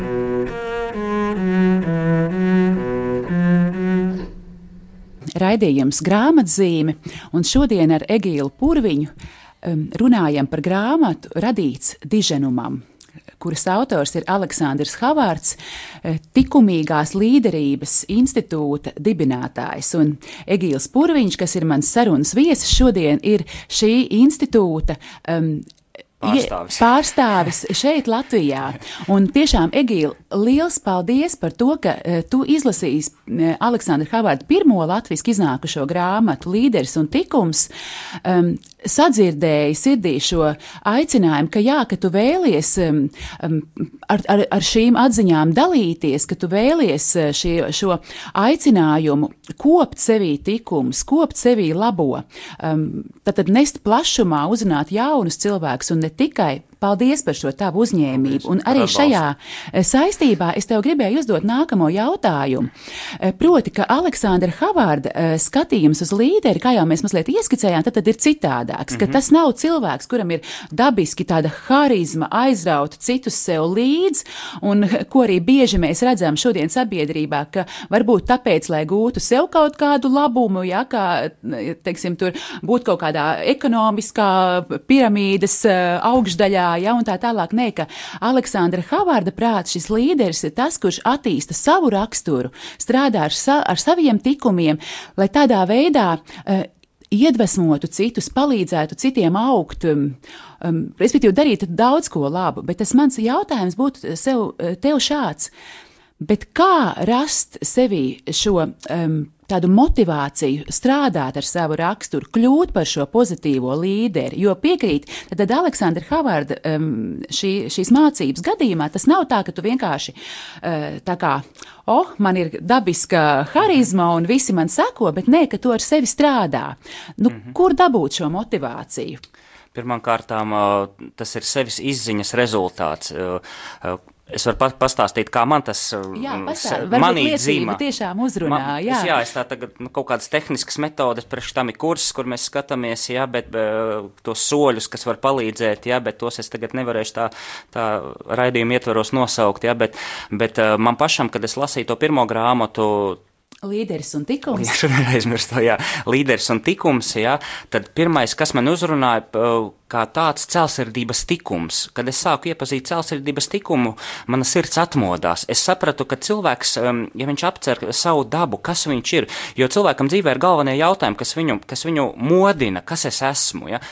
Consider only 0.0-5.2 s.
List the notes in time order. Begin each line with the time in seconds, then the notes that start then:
0.00 B2
0.48 A#3
0.93 G#3
1.36 F#3
1.84 E3
2.30 F#3
2.76 B2
3.29 F3
3.72 F#3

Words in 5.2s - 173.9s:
raidījums grāmatzīme, un šodien ar Egīlu Purviņu um, runājam par grāmatu radīts diženumam kuras autors ir Aleksandrs Havārds, eh, likumīgās līderības institūta dibinātājs. Un Egīls Purviņš, kas ir mans sarunas viesis šodien, ir šī institūta um, pārstāvis. pārstāvis šeit, Latvijā. Un tiešām, Egīla, liels paldies par to, ka uh, tu izlasīji uh, Aleksandra Havārda pirmo latviešu iznākušo grāmatu Līderis un tikums. Um, sadzirdēji sirdī šo aicinājumu, ka jā, ka tu vēlies um, um, ar, ar, ar šīm atziņām dalīties, ka tu vēlies uh, šie, šo aicinājumu kopt sevī tikumus, kopt sevī labo, um, tad, tad nest plašumā, uzrunāt jaunus cilvēkus un ne tikai Paldies par šo tavu uzņēmību. Un arī šajā eh, saistībā es tev gribēju uzdot nākamo jautājumu. Eh, proti, ka Aleksandra Havārda eh, skatījums uz līderi, kā jau mēs mazliet ieskicējām, tad, tad ir citādāks. Mm -hmm. Ka tas nav cilvēks, kuram ir dabiski tāda harizma aizraut citus sev līdzi, un ko arī bieži mēs redzam šodien sabiedrībā, ka varbūt tāpēc, lai gūtu sev kaut kādu labumu, ja kā, teiksim, tur būt kaut kādā ekonomiskā piramīdas augšdaļā, ja, un tā tālāk. Nē, ka Aleksandra Havārda prāts šis līderis ir tas, kurš attīsta savu raksturu, strādā ar, sa, ar saviem tikumiem, lai tādā veidā uh, iedvesmotu citus, palīdzētu citiem augt, um, um, respektīvi darīt daudz ko labu. Bet tas mans jautājums būtu sev, tev šāds. Bet kā rast sevī šo um, tādu motivāciju strādāt ar savu raksturu, kļūt par šo pozitīvo līderi? Jo piekrīt, tad, tad Aleksandra Havarda šī, šīs mācības gadījumā tas nav tā, ka tu vienkārši uh, tā kā, oh, man ir dabiska harizma un visi man sako, bet nē, ka tu ar sevi strādā. Nu, mm -hmm. Kur dabūt šo motivāciju? Pirmkārt, tas ir sevis izziņas rezultāts. Es varu pat pastāstīt, kā man tas mm, manī dzīvā. tiešām uzrunā, Man- jā. Es, jā, es tā tagad nu, kaut kādas tehniskas metodes, priekš tam ir kurs, kur mēs skatāmies, jā, bet tos soļus, kas var palīdzēt, jā, bet tos es tagad nevarēšu tā, tā raidījuma ietvaros nosaukt, jā, bet, bet uh, man pašam, kad es lasīju to pirmo grāmatu, Līderis un tikums. Es neaizmirstu, jā, līderis un tikums, jā, tad pirmais, kas man uzrunāja, kā tāds celsirdības tikums. Kad es sāku iepazīt celsirdības tikumu, mana sirds atmodās. Es sapratu, ka cilvēks, um, ja viņš apcer savu dabu, kas viņš ir, jo cilvēkam dzīvē ir galvenie jautājumi, kas viņu, kas viņu modina, kas es esmu, ja?